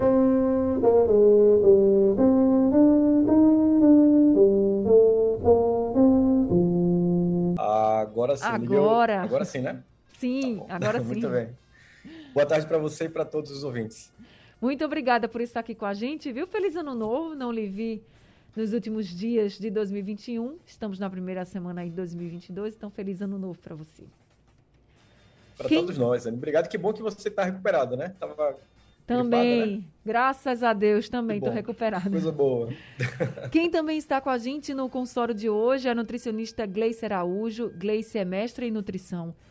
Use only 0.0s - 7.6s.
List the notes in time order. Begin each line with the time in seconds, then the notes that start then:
0.00 C4
0.82 A#3
1.07 G#3
1.62 G3
2.17 C4
2.71 D4
3.27 D#4
3.81 D4
4.35 G3
4.85 A3
5.43 A#3
5.94 C4
6.50 F3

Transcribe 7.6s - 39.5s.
Agora sim. Agora. Agora sim, né? Sim, tá agora sim. Muito bem. Boa tarde para você e para todos os ouvintes. Muito obrigada por estar aqui com a gente, viu? Feliz ano novo. Não lhe vi nos últimos dias de 2021. Estamos na primeira semana aí de 2022, então feliz ano novo para você. Para Quem... todos nós, Anne. Obrigado. Que bom que você está recuperado, né? Tava também, gripada, né? graças a Deus, também estou recuperada. Coisa boa. Quem também está com a gente no consultório de hoje é a nutricionista Gleice Araújo. Gleice é mestra em nutrição,